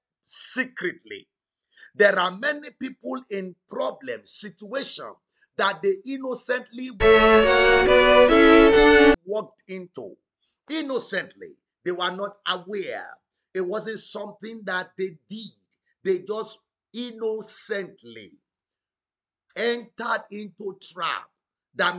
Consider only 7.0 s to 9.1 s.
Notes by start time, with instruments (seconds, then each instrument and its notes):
7.00 cello A3, viola A4, violin C#5 E5
7.42 cello A#3, viola F#4, violin F#5
7.86 cello B3, violin B4 D5
8.28 cello C#4, viola E4, violin A4 E5
8.72 viola D4, cello D4, violin F#5
8.95 viola C#4